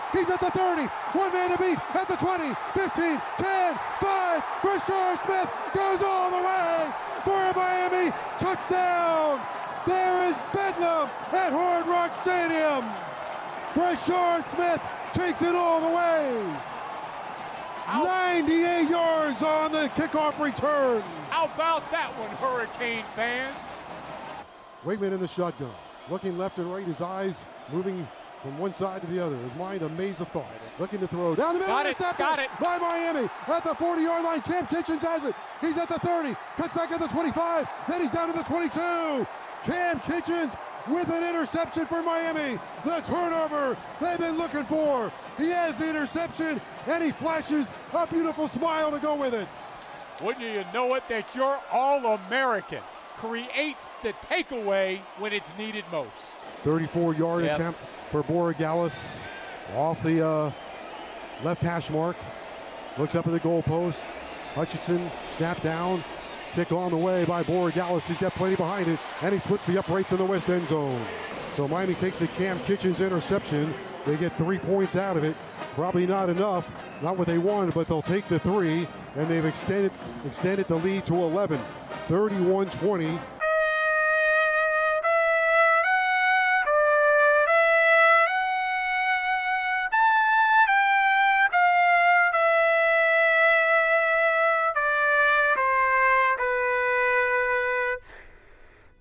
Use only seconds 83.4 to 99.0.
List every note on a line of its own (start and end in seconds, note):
83.40 85.02 D#5
85.02 85.83 E5
85.83 86.64 F#5
86.65 87.46 D5
87.47 88.26 E5
88.26 89.89 F#5
89.91 90.67 A5
90.67 91.48 G5
91.52 92.32 F5
92.32 94.74 E5
94.74 95.55 D5
95.56 96.37 C5
96.38 98.00 B4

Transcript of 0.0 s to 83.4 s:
He's at the 30. One man to beat at the 20. 15, 10, 5. Brashard Smith goes all the way for a Miami touchdown. There is Bedlam at Hard Rock Stadium. Brashard Smith takes it all the way. 98 yards on the kickoff return. How about that one, Hurricane fans? Weigman in the shotgun, looking left and right, his eyes moving from one side to the other, his mind a maze of thoughts. Looking to throw down the middle, Got it, intercepted got it. by Miami at the 40 yard line. Kam Kinchens has it. He's at the 30, cuts back at the 25, then he's down to the 22. Kam Kinchens with an interception for Miami. The turnover they've been looking for. He has the interception and he flashes a beautiful smile to go with it. Wouldn't you know it that your All American creates the takeaway when it's needed most? 34 yard Yep. attempt for Borregales off the uh, left hash mark. Looks up at the goalpost. Hutchinson snap down. Kick on the way by Borregales. He's got plenty behind it, and he splits the uprights in the west end zone. So Miami takes the Kam Kinchens interception. They get three points out of it. Probably not enough, not what they wanted, but they'll take the three, and they've extended extended the lead to 11, 31-20